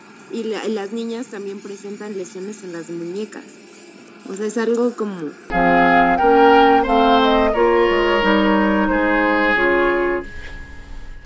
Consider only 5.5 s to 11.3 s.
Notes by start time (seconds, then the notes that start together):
5.50 F3 C4 G#4 F5
6.16 A#3 C#4 A#4 G5
6.82 A3 C4 C5 F5
7.22 D#5
7.52 A#3 F4 A#4 C#5
7.89 G#3
8.20 G3 D#4
8.87 G#3 G#4 C5
9.54 C#3 F4 C#5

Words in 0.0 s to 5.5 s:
Y, las niñas también presentan lesiones en las muñecas. O sea, es algo como,